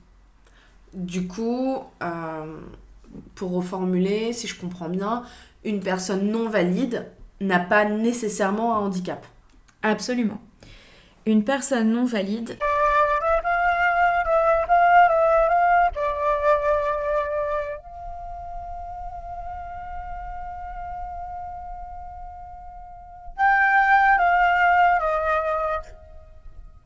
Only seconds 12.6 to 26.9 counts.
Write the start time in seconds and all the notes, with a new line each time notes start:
12.60 D5
13.20 E5
13.43 F5
14.24 E5
14.68 F5
15.08 E5
15.49 F5
15.95 D5
17.78 F5
23.36 G5
24.18 F5
24.99 D#5